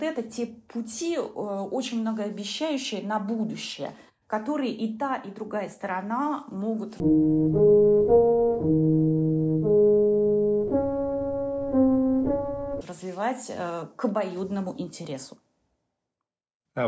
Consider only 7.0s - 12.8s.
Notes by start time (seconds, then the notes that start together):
7.00 D#3
7.53 G#3
8.07 A#3
8.60 D#3
9.62 G#3
10.70 C#4
11.72 C4
12.25 C#4